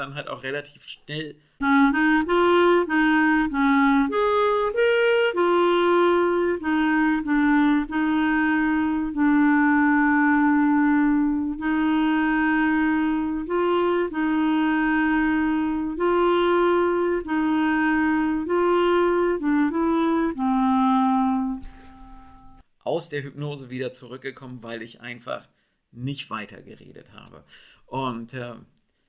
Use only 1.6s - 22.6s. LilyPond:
\new Staff \with { instrumentName = "clarinet" } { \time 4/4 \tempo 4 = 96 cis'8 dis'8 f'4 dis'4 cis'4 | gis'4 ais'4 f'2 | dis'4 d'4 dis'2 | d'1 |
dis'2. f'4 | dis'2. f'4~ | f'4 dis'2 f'4~ | f'8 d'8 e'4 c'2 | }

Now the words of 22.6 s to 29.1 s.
aus der Hypnose wieder zurückgekommen, weil ich einfach nicht weitergeredet habe. Und äh,